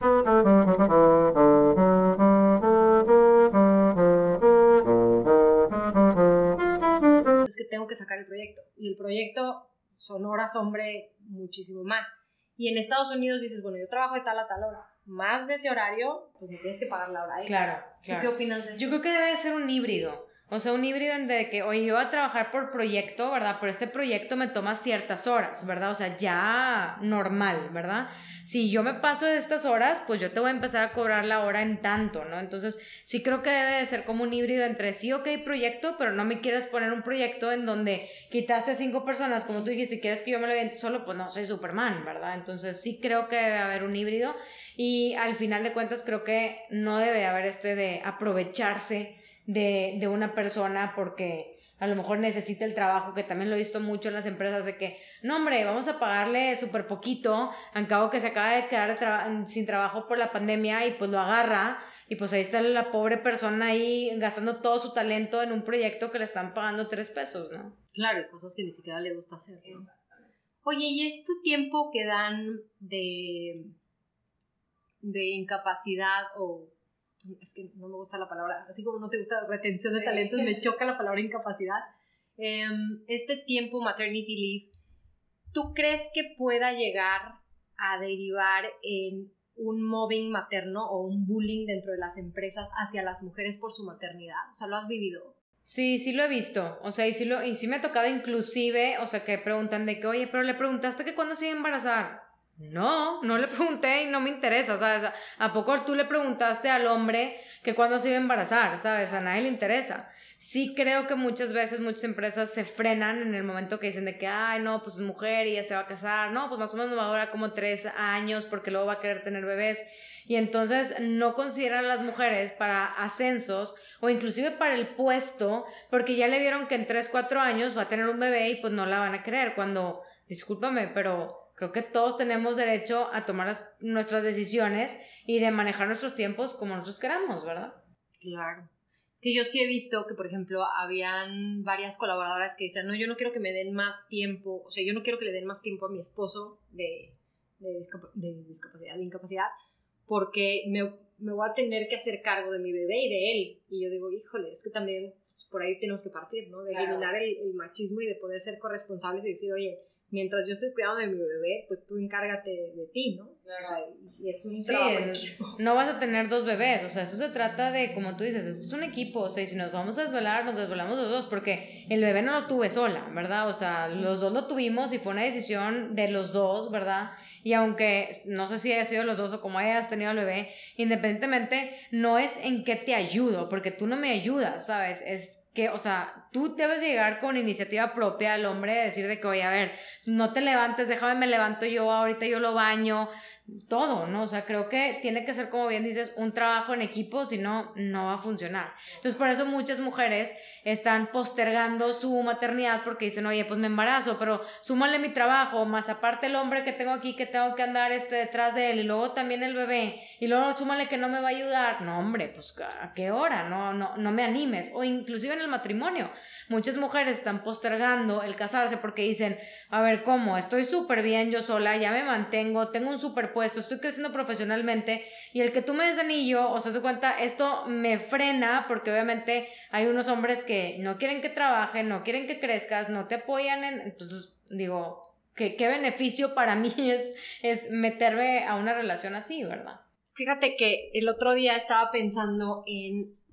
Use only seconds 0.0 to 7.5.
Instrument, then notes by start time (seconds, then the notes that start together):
bassoon
0.01 B3
0.25 A3
0.43 G3
0.65 F#3
0.78 G3
0.87 E3
1.34 D3
1.75 F#3
2.17 G3
2.60 A3
3.06 A#3
3.52 G3
3.94 F3
4.40 A#3
4.83 A#2
5.24 D#3
5.70 G#3
5.93 G3
6.14 F3
6.57 F4
6.80 E4
7.01 D4
7.25 C4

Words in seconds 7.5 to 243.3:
es que tengo que sacar el proyecto. Y el proyecto son horas, hombre, muchísimo más. Y en Estados Unidos dices, bueno, yo trabajo de tal a tal hora. Más de ese horario, pues me tienes que pagar la hora extra. Claro, claro. ¿Tú qué opinas de eso? Yo creo que debe ser un híbrido. O sea, un híbrido en de que, oye, yo voy a trabajar por proyecto, ¿verdad? Pero este proyecto me toma ciertas horas, ¿verdad? O sea, ya normal, ¿verdad? Si yo me paso de estas horas, pues yo te voy a empezar a cobrar la hora en tanto, ¿no? Entonces, sí creo que debe de ser como un híbrido entre sí, ok, proyecto, pero no me quieres poner un proyecto en donde quitaste cinco personas, como tú dijiste, y quieres que yo me lo viente solo, pues no, soy Superman, ¿verdad? Entonces, sí creo que debe haber un híbrido y al final de cuentas creo que no debe haber este de aprovecharse de, de una persona porque a lo mejor necesita el trabajo, que también lo he visto mucho en las empresas, de que, no hombre, vamos a pagarle súper poquito, al cabo que se acaba de quedar sin trabajo por la pandemia y pues lo agarra y pues ahí está la pobre persona ahí gastando todo su talento en un proyecto que le están pagando tres pesos, ¿no? Claro, cosas que ni siquiera le gusta hacer. Oye, ¿y este tiempo que dan de, de incapacidad o es que no me gusta la palabra, así como no te gusta retención de talentos, me choca la palabra incapacidad. Em, este tiempo maternity leave, ¿tú crees que pueda llegar a derivar en un mobbing materno o un bullying dentro de las empresas hacia las mujeres por su maternidad? O sea, ¿lo has vivido? Sí, sí lo he visto. O sea, y sí, lo, y sí me ha tocado inclusive, o sea, que preguntan de que, oye, pero le preguntaste que cuándo se iba a embarazar. No, no le pregunté y no me interesa, ¿sabes? ¿A poco tú le preguntaste al hombre que cuándo se iba a embarazar, ¿sabes? A nadie le interesa. Sí creo que muchas veces muchas empresas se frenan en el momento que dicen de que, ay, no, pues es mujer y ya se va a casar, no, pues más o menos va a durar como tres años porque luego va a querer tener bebés. Y entonces no consideran a las mujeres para ascensos o inclusive para el puesto porque ya le vieron que en tres, cuatro años va a tener un bebé y pues no la van a querer cuando, discúlpame, pero Creo que todos tenemos derecho a tomar nuestras decisiones y de manejar nuestros tiempos como nosotros queramos, ¿verdad? Claro. Es que yo sí he visto que, por ejemplo, habían varias colaboradoras que decían, no, yo no quiero que me den más tiempo, o sea, yo no quiero que le den más tiempo a mi esposo de, de, discapacidad, de incapacidad, porque me, me, voy a tener que hacer cargo de mi bebé y de él. Y yo digo, híjole, es que también por ahí tenemos que partir, ¿no? De eliminar el, el, machismo y de poder ser corresponsables y decir, oye, mientras yo estoy cuidando de mi bebé, pues tú encárgate de ti, ¿no? O sea, y es un trabajo sí, No vas a tener dos bebés, o sea, eso se trata de, como tú dices, es un equipo, o sea, y si nos vamos a desvelar, nos desvelamos los dos, porque el bebé no lo tuve sola, ¿verdad? O sea, los dos lo tuvimos y fue una decisión de los dos, ¿verdad? Y aunque no sé si haya sido los dos o cómo hayas tenido el bebé, independientemente, no es en qué te ayudo, porque tú no me ayudas, ¿sabes? Es que, o sea, tú debes llegar con iniciativa propia al hombre, decir de que, oye, a ver, no te levantes, déjame, me levanto yo, ahorita yo lo baño, todo, ¿no? O sea, creo que tiene que ser, como bien dices, un trabajo en equipo, si no, no va a funcionar. Entonces, por eso muchas mujeres están postergando su maternidad porque dicen, oye, pues me embarazo, pero súmale mi trabajo, más aparte el hombre que tengo aquí, que tengo que andar este, detrás de él, y luego también el bebé, y luego súmale que no me va a ayudar. No, hombre, pues ¿a qué hora? No, no, no me animes. O inclusive en el matrimonio. Muchas mujeres están postergando el casarse porque dicen, a ver, ¿cómo? Estoy súper bien yo sola, ya me mantengo, tengo un súper puesto, estoy creciendo profesionalmente y el que tú me des anillo, o sea, se cuenta, esto me frena porque obviamente hay unos hombres que no quieren que trabajen, no quieren que crezcas, no te apoyan en... Entonces, digo, ¿qué, qué beneficio para mí es, es meterme a una relación así, ¿verdad? Fíjate que el otro día estaba pensando en